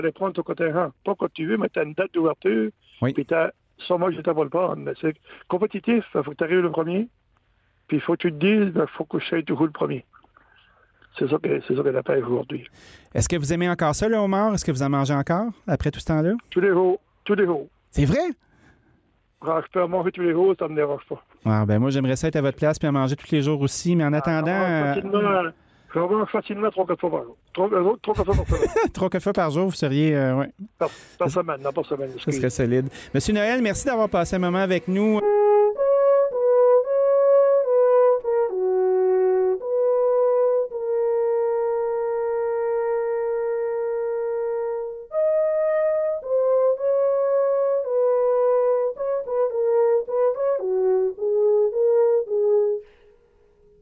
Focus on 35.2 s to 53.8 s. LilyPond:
\new Staff \with { instrumentName = "horn" } { \time 4/4 \tempo 4 = 109 gis'4 cis''4 b'4 cis''4~ | cis''8 b'4 ais'8 fis'2 | b'2 ais'2~ | ais'1~ |
ais'2 dis''2 | c''4 cis''2 b'4~ | b'4 cis''8 b'8 ais'4 b'8 cis''8 | fis'4 gis'4 ais'4 gis'4 | }